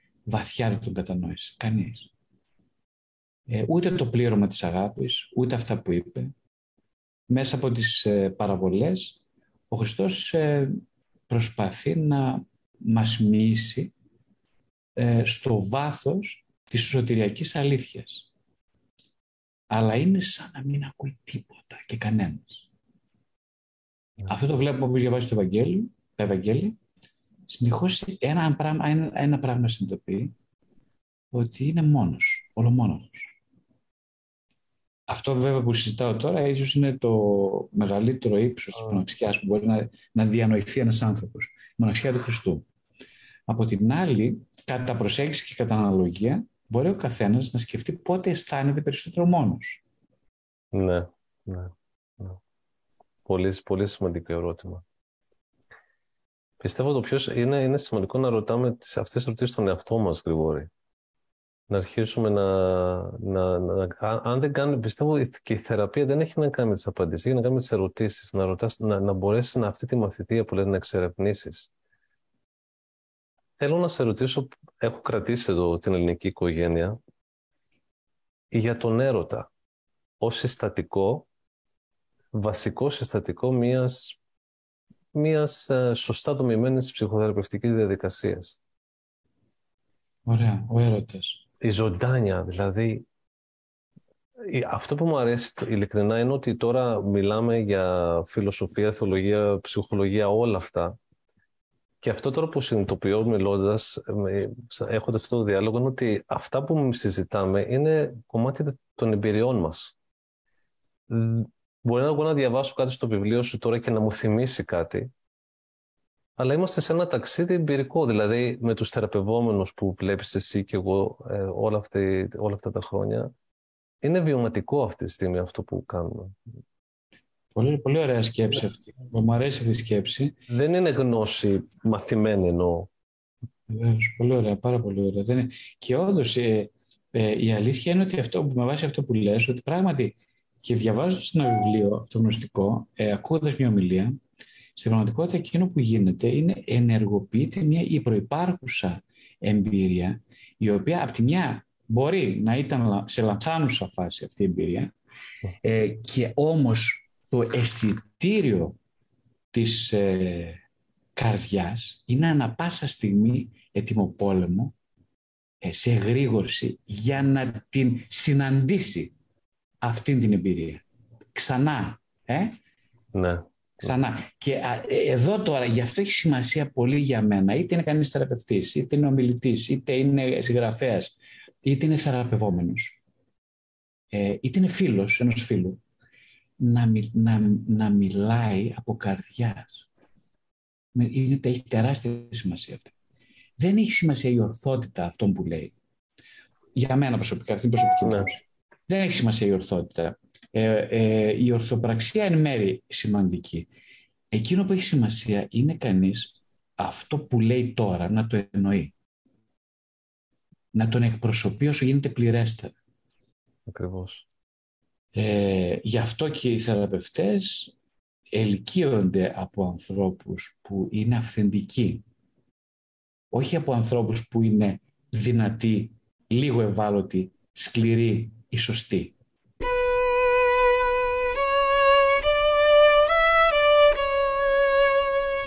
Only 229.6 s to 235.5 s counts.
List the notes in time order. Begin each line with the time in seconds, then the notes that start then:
229.62 B4
231.35 C#5
232.22 D5
233.07 E5
233.51 D5
233.95 C#5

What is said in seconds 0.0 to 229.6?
βαθιά δεν τον κατανόησε. Κανείς. Ε, ούτε το πλήρωμα της αγάπης, ούτε αυτά που είπε. Μέσα από τις ε, παραβολές, ο Χριστός ε, προσπαθεί να μας μίσει ε, στο βάθος της σωτηριακής αλήθειας. Αλλά είναι σαν να μην ακούει τίποτα και κανένας. Ναι. Αυτό το βλέπουμε όπως διαβάζει το Ευαγγέλιο, τα Ευαγγέλια. Συνεχώς ένα πράγμα, ένα, ένα πράγμα συνειδητοποιεί ότι είναι μόνος, ολομόνος. Αυτό βέβαια που συζητάω τώρα ίσως είναι το μεγαλύτερο ύψος της μοναξιάς που μπορεί να, να διανοηθεί ένας άνθρωπος. Η μοναξιά του Χριστού. Από την άλλη, κατά προσέγγιση και κατά αναλογία, μπορεί ο καθένας να σκεφτεί πότε αισθάνεται περισσότερο μόνος. Ναι, ναι. ναι. Πολύ, πολύ σημαντικό ερώτημα. Πιστεύω το πιο είναι, είναι σημαντικό να ρωτάμε τις, αυτές τις ερωτήσεις στον εαυτό μας, Γρηγόρη. Να αρχίσουμε να, να, να, αν δεν κάνει, πιστεύω και η θεραπεία δεν έχει να κάνει με τις απαντήσεις, έχει να κάνει με τις ερωτήσεις, να, ρωτάς, να, να μπορέσει να αυτή τη μαθητεία που λένε να εξερευνήσεις. Θέλω να σε ρωτήσω, έχω κρατήσει εδώ την ελληνική οικογένεια, για τον έρωτα, ως συστατικό, βασικό συστατικό μιας, μιας ε, σωστά δομημένης ψυχοθεραπευτικής διαδικασίας. Ωραία, ο έρωτας η ζωντάνια, δηλαδή αυτό που μου αρέσει ειλικρινά είναι ότι τώρα μιλάμε για φιλοσοφία, θεολογία, ψυχολογία, όλα αυτά. Και αυτό τώρα που συνειδητοποιώ μιλώντας, έχοντας αυτό το διάλογο, είναι ότι αυτά που συζητάμε είναι κομμάτι των εμπειριών μας. Μπορεί να εγώ να διαβάσω κάτι στο βιβλίο σου τώρα και να μου θυμίσει κάτι, αλλά είμαστε σε ένα ταξίδι εμπειρικό, δηλαδή με τους θεραπευόμενους που βλέπεις εσύ και εγώ ε, όλα, αυτή, όλα αυτά τα χρόνια. Είναι βιωματικό αυτή τη στιγμή αυτό που κάνουμε. Πολύ, πολύ ωραία σκέψη αυτή. Μου αρέσει αυτή η σκέψη. Δεν είναι γνώση μαθημένη εννοώ. Βεβαίως, πολύ ωραία, πάρα πολύ ωραία. Δεν είναι... Και όντως ε, ε, η αλήθεια είναι ότι αυτό, με βάση αυτό που λες, ότι πράγματι και διαβάζοντας ένα βιβλίο αυτογνωστικό, ε, ακούγοντας μια ομιλία, στην πραγματικότητα εκείνο που γίνεται είναι ενεργοποιείται μια η προϋπάρχουσα εμπειρία η οποία από τη μια μπορεί να ήταν σε λανθάνουσα φάση αυτή η εμπειρία ε, και όμως το αισθητήριο της ε, καρδιάς είναι ανα πάσα στιγμή έτοιμο πόλεμο ε, σε εγρήγορση για να την συναντήσει αυτή την εμπειρία. Ξανά. Ε; Ναι. Ξανά. Και ε, εδώ τώρα, γι' αυτό έχει σημασία πολύ για μένα, είτε είναι κανείς θεραπευτής, είτε είναι ομιλητής, είτε είναι συγγραφέας, είτε είναι θεραπευόμενος, ε, είτε είναι φίλος ενός φίλου, να, να, να μιλάει από καρδιάς. Είναι, έχει τεράστια σημασία αυτή. Δεν έχει σημασία η ορθότητα αυτών που λέει. Για μένα προσωπικά, αυτή είναι προσωπική ναι. Δεν έχει σημασία η ορθότητα. Ε, ε, η ορθοπραξία εν μέρη σημαντική. Εκείνο που έχει σημασία είναι κανείς αυτό που λέει τώρα να το εννοεί. Να τον εκπροσωπεί όσο γίνεται πληρέστερα. Ακριβώς. Ε, γι' αυτό και οι θεραπευτές ελκύονται από ανθρώπους που είναι αυθεντικοί. Όχι από ανθρώπους που είναι δυνατοί, λίγο ευάλωτοι, σκληροί ή σωστοί.